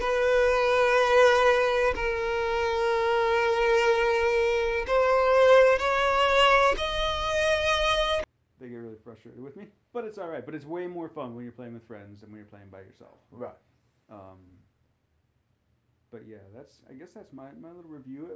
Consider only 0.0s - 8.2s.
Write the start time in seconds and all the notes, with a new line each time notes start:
0.00 B4
1.95 A#4
4.87 C5
5.78 C#5
6.77 D#5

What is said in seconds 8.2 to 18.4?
they get really frustrated with me, but it's all right. But it's way more fun when you're playing with friends than when you're playing by yourself. Right. Um, but yeah, that's I guess that's my, my little review.